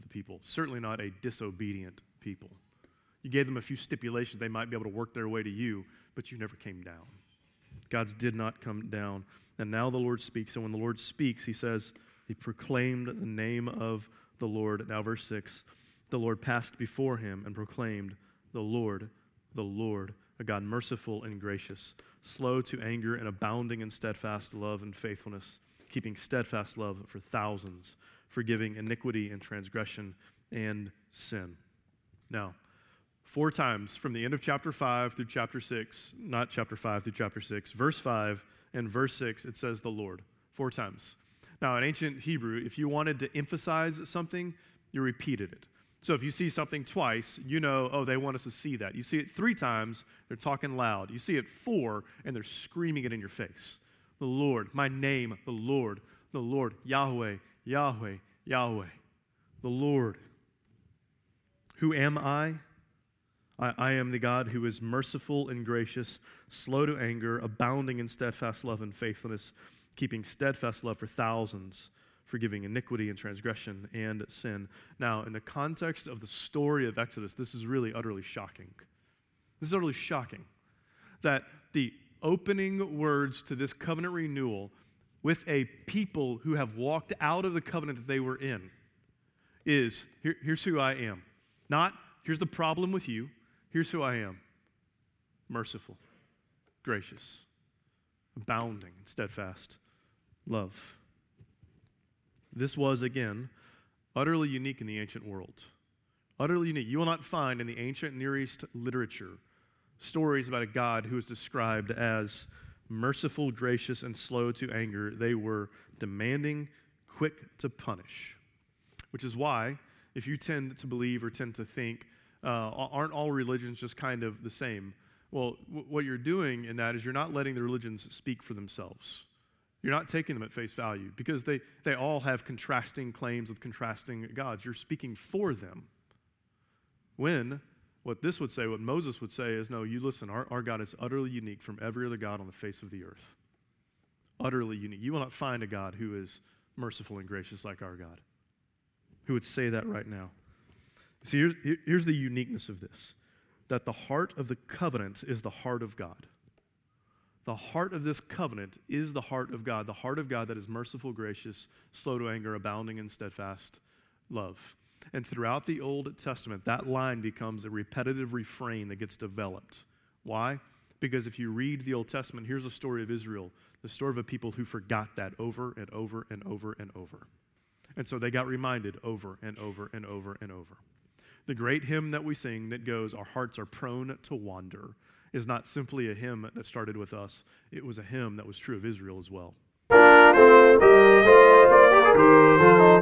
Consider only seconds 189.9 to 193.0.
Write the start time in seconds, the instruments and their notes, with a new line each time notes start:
189.90 tuba A#3, trombone D4, horn F4, trumpet A#4
190.33 tuba A3, trombone C4, trumpet C5
190.78 tuba G3, trombone G4, horn A#4, trumpet D#5
191.23 tuba A3, trombone F4, horn C5
191.69 tuba A#3, trumpet D5
191.91 trombone G4, horn A#4
192.04 trombone G#4
192.14 tuba D#3, trombone G4, trumpet C5
192.58 tuba F3, trombone F4, horn A4
192.78 trombone D#4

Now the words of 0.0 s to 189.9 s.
the people, certainly not a disobedient people. You gave them a few stipulations they might be able to work their way to you, but you never came down. God's did not come down. And now the Lord speaks. And when the Lord speaks, he says, He proclaimed the name of the Lord. Now, verse 6 the Lord passed before him and proclaimed, The Lord, the Lord, a God merciful and gracious, slow to anger and abounding in steadfast love and faithfulness, keeping steadfast love for thousands forgiving iniquity and transgression and sin. Now, four times from the end of chapter 5 through chapter 6, not chapter 5 through chapter 6, verse 5 and verse 6, it says the Lord. Four times. Now, in ancient Hebrew, if you wanted to emphasize something, you repeated it. So if you see something twice, you know, oh, they want us to see that. You see it three times, they're talking loud. You see it four, and they're screaming it in your face. The Lord, my name, the Lord, the Lord, Yahweh, Yahweh, Yahweh, the Lord. Who am I? I, I, am the God who is merciful and gracious, slow to anger, abounding in steadfast love and faithfulness, keeping steadfast love for thousands, forgiving iniquity and transgression and sin. Now, in the context of the story of Exodus, this is really utterly shocking. This is utterly shocking that the opening words to this covenant renewal with a people who have walked out of the covenant that they were in is here, here's who I am. Not here's the problem with you, here's who I am merciful, gracious, abounding in steadfast love. This was, again, utterly unique in the ancient world. Utterly unique. You will not find in the ancient Near East literature stories about a God who is described as merciful, gracious, and slow to anger. They were demanding, quick to punish. Which is why, if you tend to believe or tend to think, uh, aren't all religions just kind of the same? Well, w- what you're doing in that is you're not letting the religions speak for themselves. You're not taking them at face value because they, they all have contrasting claims with contrasting gods. You're speaking for them. When what this would say, what Moses would say is no, you listen, our, our God is utterly unique from every other God on the face of the earth. Utterly unique. You will not find a God who is merciful and gracious like our God. Who would say that right now? See, here's, here's the uniqueness of this that the heart of the covenant is the heart of God. The heart of this covenant is the heart of God, the heart of God that is merciful, gracious, slow to anger, abounding in steadfast love. And throughout the Old Testament, that line becomes a repetitive refrain that gets developed. Why? Because if you read the Old Testament, here's a story of Israel, the story of a people who forgot that over and over and over and over. And so they got reminded over and over and over and over. The great hymn that we sing that goes, Our hearts are prone to wander, is not simply a hymn that started with us, it was a hymn that was true of Israel as well.